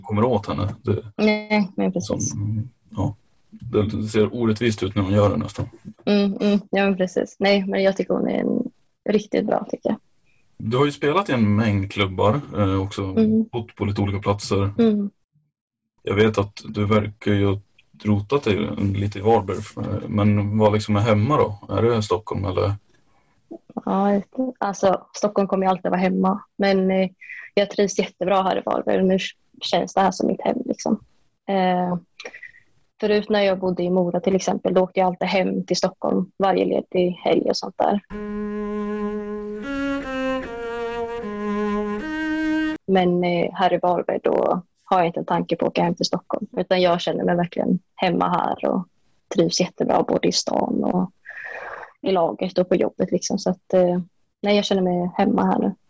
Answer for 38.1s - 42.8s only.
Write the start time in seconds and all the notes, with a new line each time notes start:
38.11 G#3
39.63 C#4
40.03 C4
40.44 A#3
41.22 G#3
42.00 D#4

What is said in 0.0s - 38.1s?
kommer åt henne. Det, Nej, men precis. Som, ja, det ser orättvist ut när hon gör det nästan. Mm, mm, ja, men precis. Nej, men jag tycker hon är en riktigt bra tycker jag. Du har ju spelat i en mängd klubbar eh, också, mm. bott på lite olika platser. Mm. Jag vet att du verkar ju ha rotat dig lite i Varberg, eh, men vad liksom är hemma då? Är det Stockholm eller? Ja, alltså Stockholm kommer ju alltid vara hemma. Men eh, jag trivs jättebra här i Varberg nu känns det här som mitt hem. Liksom. Eh, förut när jag bodde i Mora till exempel, då åkte jag alltid hem till Stockholm varje ledig helg och sånt där.